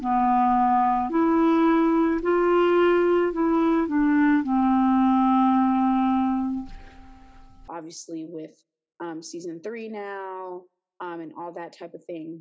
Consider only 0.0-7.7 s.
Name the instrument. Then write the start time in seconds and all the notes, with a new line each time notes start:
clarinet
0.00 B3
1.09 E4
2.22 F4
3.32 E4
3.87 D4
4.43 C4